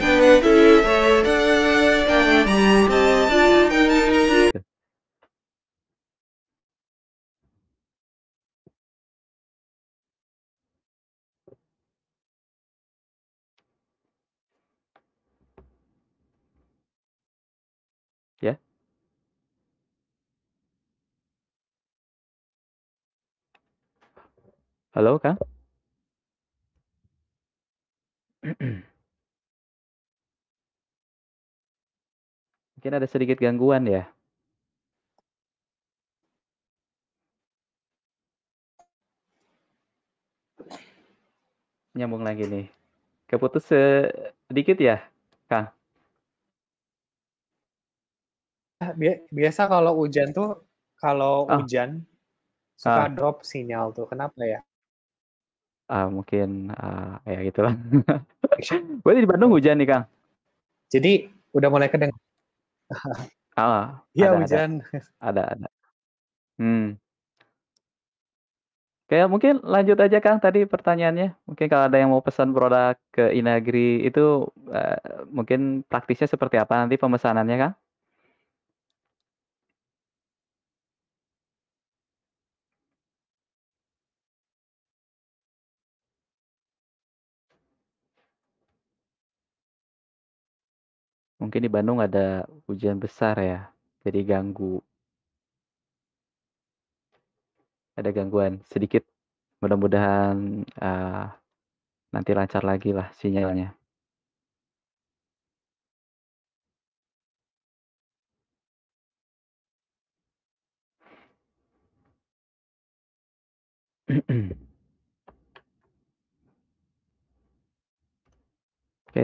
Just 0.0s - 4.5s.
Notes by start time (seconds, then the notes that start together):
0.00 B3 D4 B4 G5
0.20 F#5
0.41 C#4 E4 A4 E5
0.82 A3 A4 C#5
1.24 D4 D5 F#5
2.06 A#3 D4 G5
2.25 A3
2.45 G3 G4 A#5
2.87 C4 D#5 A5
3.28 D4 F4 D5
3.52 D#4
3.70 D#4 A#4 G5
3.89 A5
4.13 A#5
4.28 D4 F4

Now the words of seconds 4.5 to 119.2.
itu? Ya? Halo, Kang? Mungkin ada sedikit gangguan ya? Nyambung lagi nih. Keputus sedikit ya, Kang? Ah, biasa kalau hujan tuh, kalau oh. hujan suka ah. drop sinyal tuh, kenapa ya? Uh, mungkin, uh, ya gitulah. Berarti di Bandung hujan nih, Kang? Jadi udah mulai kedeng Ah, Iya hujan. Ada ada. Hmm. Oke, mungkin lanjut aja Kang tadi pertanyaannya. Mungkin kalau ada yang mau pesan produk ke Inagri itu, uh, mungkin praktisnya seperti apa nanti pemesanannya, Kang? Mungkin di Bandung ada hujan besar ya, jadi ganggu. Ada gangguan sedikit, mudah-mudahan, uh, nanti lancar lagi lah sinyalnya. Oke,